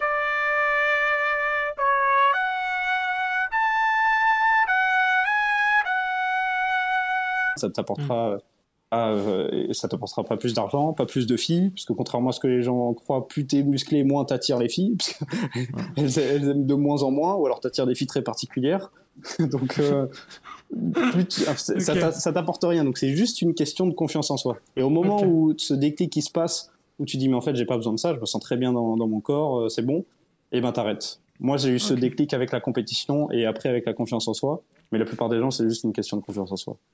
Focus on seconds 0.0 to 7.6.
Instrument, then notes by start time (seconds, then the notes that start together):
trumpet
0.00 D5
1.77 C#5
2.33 F#5
3.50 A5
4.67 F#5
5.25 G#5
5.84 F#5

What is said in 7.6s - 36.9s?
Ça t'apportera, mm. Euh, ça t'apportera pas plus d'argent, pas plus de filles, parce que contrairement à ce que les gens croient, plus t'es musclé, moins t'attires les filles, parce elles, aiment de moins en moins, ou alors t'attires des filles très particulières. Donc, euh, ça, t'apporte rien. Donc, c'est juste une question de confiance en soi. Et au moment où ce déclic qui se passe, où tu dis mais en fait j'ai pas besoin de ça, je me sens très bien dans, dans mon corps, euh, c'est bon, et eh ben t'arrêtes. Moi, j'ai eu ce déclic avec la compétition et après avec la confiance en soi. Mais la plupart des gens, c'est juste une question de confiance en soi.